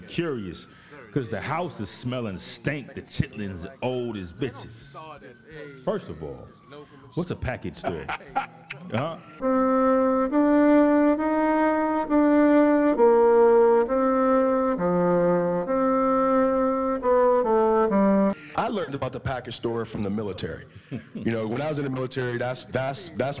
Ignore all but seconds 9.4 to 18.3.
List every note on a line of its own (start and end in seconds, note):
9.40 10.30 C4
10.30 11.17 D4
11.17 12.07 D#4
12.08 12.96 D4
12.96 13.86 A#3
13.87 14.76 C4
14.77 15.65 F3
15.65 17.00 C4
17.01 17.43 B3
17.43 17.88 A3
17.89 18.33 G3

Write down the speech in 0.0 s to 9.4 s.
curious. Because the house is smelling stank. The chitlins old as bitches. First of all, what's a package store? Huh?